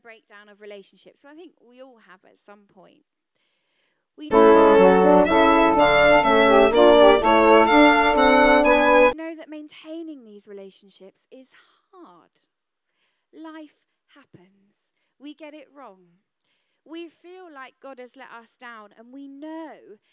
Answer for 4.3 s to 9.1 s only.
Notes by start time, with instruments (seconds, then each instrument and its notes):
4.30 bassoon A3, horn C#4, saxophone E4, violin A4
4.54 bassoon G#3
4.77 bassoon F#3, saxophone F#4
5.02 horn D4
5.24 bassoon C#3, horn E4, saxophone A4, violin E5
5.74 bassoon D3, horn D4, violin F5
6.21 bassoon A3, horn C#4, violin E5
6.46 saxophone G4
6.70 bassoon A#3, horn D4, saxophone F4, violin D5
6.99 saxophone G4
7.19 bassoon A3, horn E4, saxophone A4, violin C#5
7.66 bassoon D4, horn D4, violin F5
8.15 bassoon C4, violin F#5
8.63 bassoon B3, saxophone B4, violin G#5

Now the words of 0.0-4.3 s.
breakdown of relationships, so I think we all have at some point, we